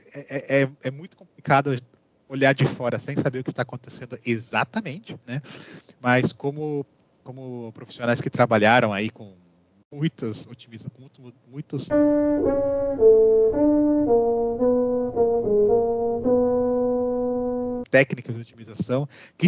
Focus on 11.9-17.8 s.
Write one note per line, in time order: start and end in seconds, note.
11.90 12.42 D4
12.44 12.98 C#4
12.98 13.52 A3
13.52 14.06 D4
14.06 14.59 A#3
14.59 15.13 B3
15.16 15.43 A#3
15.44 15.68 G#3
15.68 16.22 A#3
16.24 17.84 B3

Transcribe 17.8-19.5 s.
técnicas de otimização, que